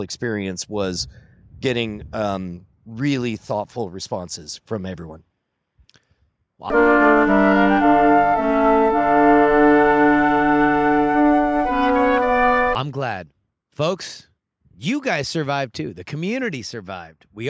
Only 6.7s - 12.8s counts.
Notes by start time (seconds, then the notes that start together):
6.70 A#3 D4 F4 D5
6.99 A3
7.26 G3 A#4 E5
7.54 F5
7.68 G5
7.80 D3 A4 F5
8.35 A3 C#4 E5
8.90 D3 D4 F5
9.47 F#5
11.12 D4
11.64 B3 C#4 B4
11.94 C#5
12.20 B3 D5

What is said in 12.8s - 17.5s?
I'm glad. Folks, you guys survived too. The community survived. We